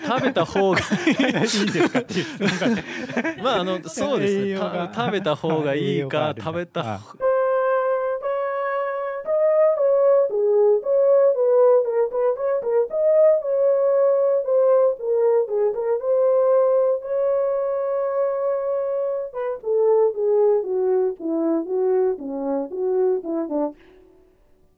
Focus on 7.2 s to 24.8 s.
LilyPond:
\new Staff \with { instrumentName = "horn" } { \time 4/4 \tempo 4 = 116 c''2 cis''2 | dis''4 cis''4 gis'4 cis''4 | b'4 ais'8 b'8 cis''8 ais'8 dis''4 | cis''2 c''4 ais'4 |
gis'8 ais'8 c''2 cis''4~ | cis''2.~ cis''8 b'8 | a'4 gis'4 fis'4 e'4 | fis'4 cis'4 fis'4 e'8 d'8 | }